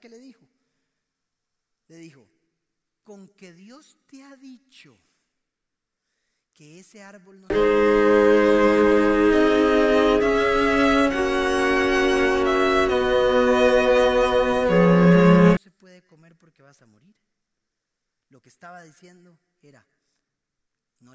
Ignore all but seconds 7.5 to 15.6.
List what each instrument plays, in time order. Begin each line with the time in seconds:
7.50 cello G#3 D#4, clarinet G#4, violin C5
9.31 cello C4, violin D#5
10.20 cello C#4, violin E5
11.10 cello A#3, clarinet F#4, violin F#5
12.45 violin E5
12.87 cello B3, violin D#5
14.68 cello F3, clarinet G#4, violin C#5
15.12 cello G#3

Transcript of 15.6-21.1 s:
se puede comer porque vas a morir. Lo que estaba diciendo era, no